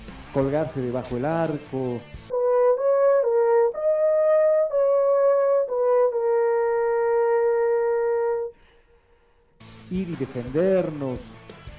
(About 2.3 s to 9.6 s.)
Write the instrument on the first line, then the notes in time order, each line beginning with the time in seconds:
horn
2.30 B4
2.77 C#5
3.23 A#4
3.74 D#5
4.70 C#5
5.68 B4
6.12 A#4